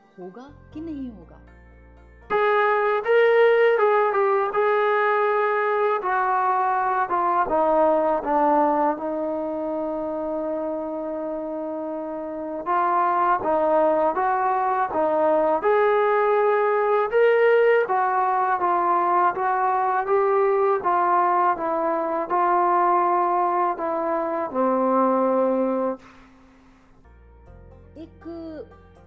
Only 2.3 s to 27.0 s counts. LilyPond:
\new Staff \with { instrumentName = "trombone" } { \time 4/4 \tempo 4 = 81 gis'4 ais'4 gis'8 g'8 gis'4~ | gis'4 fis'4. f'8 dis'4 | d'4 dis'2.~ | dis'2 f'4 dis'4 |
fis'4 dis'4 gis'2 | ais'4 fis'4 f'4 fis'4 | g'4 f'4 e'4 f'4~ | f'4 e'4 c'2 | }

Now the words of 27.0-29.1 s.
एक,